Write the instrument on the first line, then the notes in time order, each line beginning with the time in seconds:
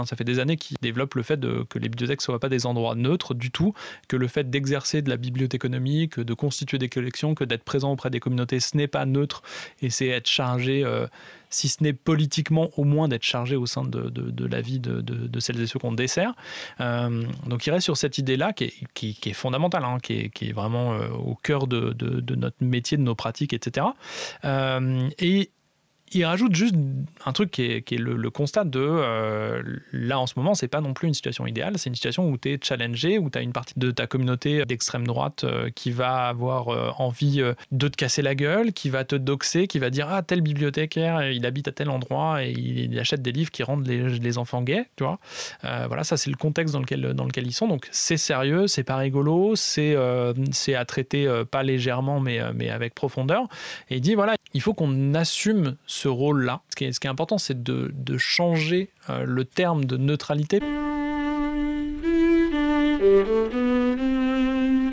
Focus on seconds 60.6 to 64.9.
viola
60.60 D4
62.03 E4
62.51 D4
63.00 G3
63.25 A3
63.51 B3
63.97 C4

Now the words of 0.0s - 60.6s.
Ça fait des années qu'il développe le fait que les bibliothèques ne soient pas des endroits neutres du tout, que le fait d'exercer de la bibliothéconomie, que de constituer des collections, que d'être présent auprès des communautés, ce n'est pas neutre et c'est être chargé, euh, si ce n'est politiquement, au moins d'être chargé au sein de, de- la vie de, de- celles et ceux qu'on dessert. Euh, donc il reste sur cette idée-là qui est, qui, est fondamentale, hein, qui, est, qui est vraiment euh, au cœur de, notre métier, de nos pratiques, etc. Et il rajoute juste un truc qui est, le, constat de euh, là en ce moment, c'est pas non plus une situation idéale, c'est une situation où tu es challengé, où tu as une partie de ta communauté d'extrême droite euh, qui va avoir euh, envie de te casser la gueule, qui va te doxer, qui va dire ah tel bibliothécaire, il habite à tel endroit et il, achète des livres qui rendent les, enfants gays, tu vois. Voilà, ça c'est le contexte dans lequel, dans lequel ils sont. Donc c'est sérieux, c'est pas rigolo, c'est à traiter pas légèrement mais, mais avec profondeur. Et il dit voilà, il faut qu'on assume ce rôle-là. Ce est, ce qui est important, c'est de, de changer euh, le terme de neutralité